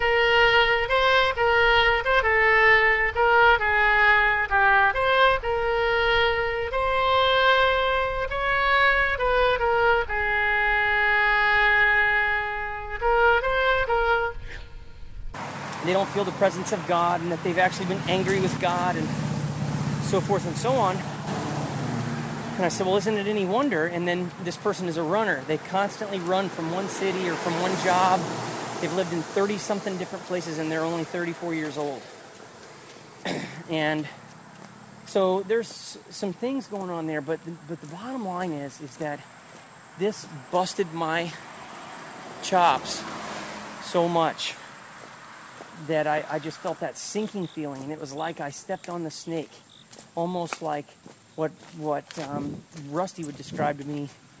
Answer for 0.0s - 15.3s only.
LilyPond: \new Staff \with { instrumentName = "oboe" } { \time 4/4 \tempo 4 = 134 ais'2 c''4 ais'4~ | ais'8 c''8 a'2 ais'4 | gis'2 g'4 c''4 | ais'2. c''4~ |
c''2~ c''8 cis''4.~ | cis''8 b'4 ais'4 gis'4.~ | gis'1~ | gis'4 ais'4 c''4 ais'4 | }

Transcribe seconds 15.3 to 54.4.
they don't feel the presence of God and that they've actually been angry with God and so forth and so on. And I said, well, isn't it any wonder? And then this person is a runner. They constantly run from one city or from one job. They've lived in 30 something different places and they're only 34 years old. and so there's some things going on there, but the, but the bottom line is is that this busted my chops so much that I, I just felt that sinking feeling, and it was like I stepped on the snake, almost like what what um, Rusty would describe to me.